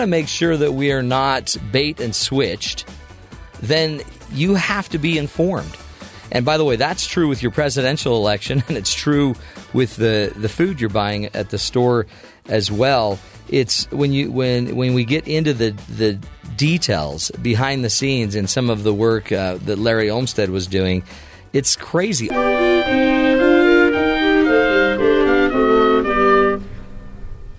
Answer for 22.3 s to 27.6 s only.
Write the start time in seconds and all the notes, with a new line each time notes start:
22.30 B3 G4 D5 G5
22.57 F4
22.86 C4 D#4 C5
23.38 D4 F4 F5
23.64 A#4
23.92 D#4 G5
24.20 G4
24.44 A3 C5 F5
24.69 G3
24.96 A3 D4 G4 C5
25.24 B3 F5
25.49 A3 C4 F#4 D#5
26.03 G3 B3 G4 D5